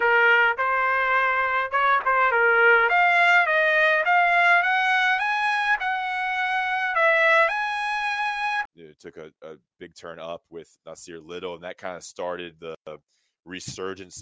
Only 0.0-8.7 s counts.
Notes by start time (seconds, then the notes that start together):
0.00 A#4
0.57 C5
1.71 C#5
2.05 C5
2.31 A#4
2.89 F5
3.46 D#5
4.05 F5
4.63 F#5
5.19 G#5
5.80 F#5
6.95 E5
7.48 G#5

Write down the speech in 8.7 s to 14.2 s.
you know, took a, a, big turn up with Nassir Little, and that kind of started the resurgence